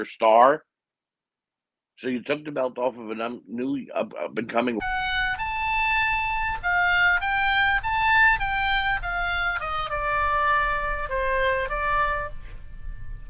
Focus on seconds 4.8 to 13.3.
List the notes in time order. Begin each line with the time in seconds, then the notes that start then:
4.80 F#5
5.38 A5
6.62 F5
7.21 G5
7.83 A5
8.39 G5
9.02 F5
9.60 D#5
9.90 D5
11.09 C5
11.69 D5